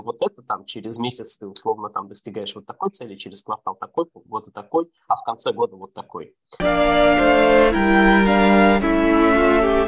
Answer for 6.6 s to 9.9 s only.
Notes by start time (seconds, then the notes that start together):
6.60 A#3 D4 D5 F5
7.17 A3 C5
7.70 G3 E4 A#4 G5
8.26 D4 F5
8.79 A3 C#4 E4 E5
9.35 F4
9.61 G4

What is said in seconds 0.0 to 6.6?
вот это, там через месяц ты условно там достигаешь вот такой цели, через квартал такой, вот и такой, а в конце года вот такой.